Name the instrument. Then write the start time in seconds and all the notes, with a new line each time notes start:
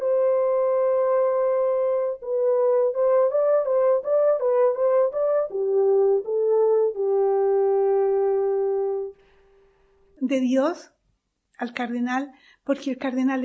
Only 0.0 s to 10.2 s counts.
horn
0.00 C5
2.22 B4
2.94 C5
3.31 D5
3.65 C5
4.03 D5
4.40 B4
4.75 C5
5.12 D5
5.50 G4
6.24 A4
6.95 G4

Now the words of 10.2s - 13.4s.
de Dios al cardenal, porque el cardenal